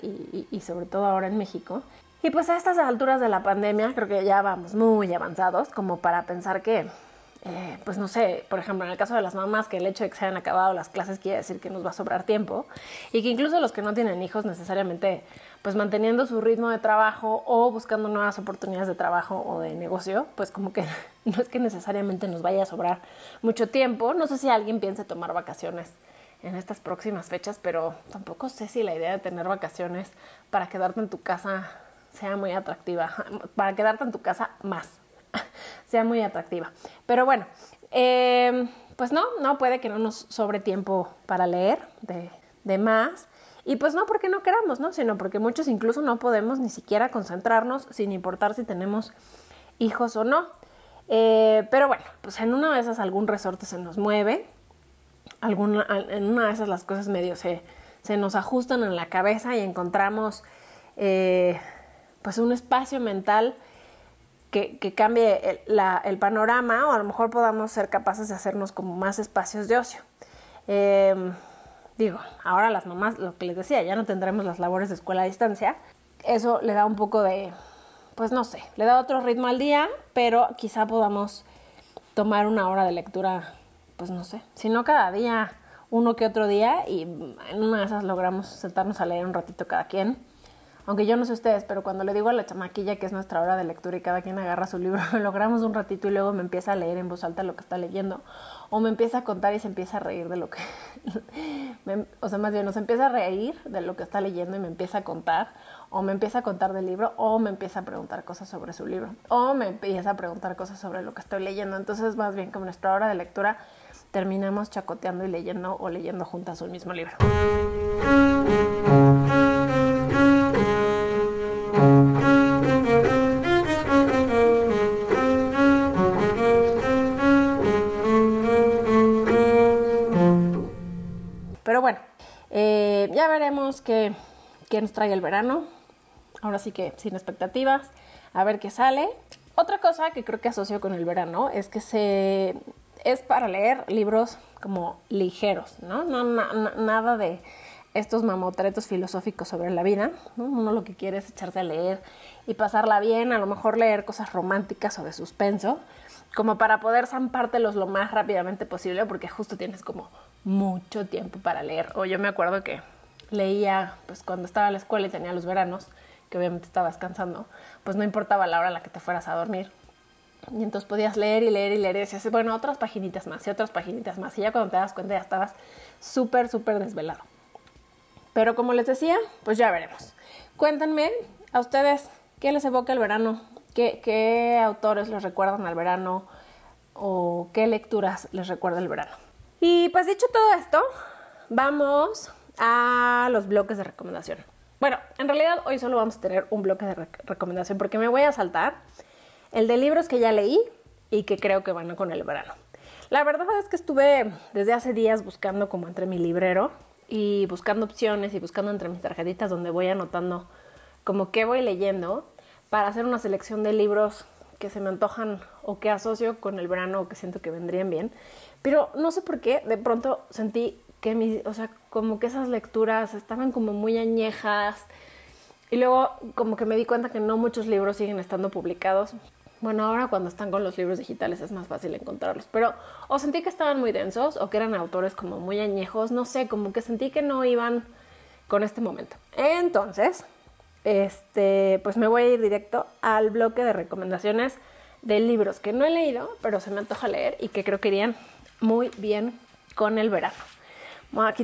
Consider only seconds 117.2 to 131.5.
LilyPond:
\new Staff \with { instrumentName = "double bass" } { \time 4/4 \tempo 4 = 144 gis2 cis'4 gis4 | cis4 cis'4 c'4 cis'4 | gis2. cis4 | cis'4 c'8 ais8 c'4 f'8 dis'8 |
cis'8 c'8 ais4 gis4 c'4 | cis'4 fis8 gis8 ais4 c'4 | cis'4 gis4 a4 ais4 | a4 ais2 f4 | }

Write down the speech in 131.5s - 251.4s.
Pero bueno, eh, ya veremos que qué nos trae el verano. Ahora sí que sin expectativas, a ver qué sale. Otra cosa que creo que asocio con el verano es que se es para leer libros como ligeros, ¿no? no nada de estos mamotretos filosóficos sobre la vida. Uno lo que quiere es echarse a leer y pasarla bien, a lo mejor leer cosas románticas o de suspenso, como para poder zampártelos lo más rápidamente posible, porque justo tienes como mucho tiempo para leer. O yo me acuerdo que leía pues cuando estaba en la escuela y tenía los veranos, que obviamente estaba descansando, pues no importaba la hora a la que te fueras a dormir. Y entonces podías leer y leer y leer y decías, bueno, otras paginitas más y otras paginitas más. Y ya cuando te das cuenta ya estabas súper, súper desvelado. Pero como les decía, pues ya veremos. Cuéntenme a ustedes qué les evoca el verano, qué, qué autores les recuerdan al verano o qué lecturas les recuerda el verano. Y pues dicho todo esto, vamos a los bloques de recomendación. Bueno, en realidad hoy solo vamos a tener un bloque de recomendación porque me voy a saltar el de libros que ya leí y que creo que van con el verano. La verdad es que estuve desde hace días buscando como entre mi librero y buscando opciones y buscando entre mis tarjetitas donde voy anotando como qué voy leyendo para hacer una selección de libros que se me antojan o que asocio con el verano o que siento que vendrían bien. Pero no sé por qué, de pronto sentí que o sea, como que esas lecturas estaban como muy añejas. Y luego como que me di cuenta que no muchos libros siguen estando publicados. Bueno, ahora cuando están con los libros digitales es más fácil encontrarlos, pero o sentí que estaban muy densos o que eran autores como muy añejos, no sé, como que sentí que no iban con este momento. Entonces, este, pues me voy a ir directo al bloque de recomendaciones de libros que no he leído, pero se me antoja leer y que creo que irían muy bien con el verano. Aquí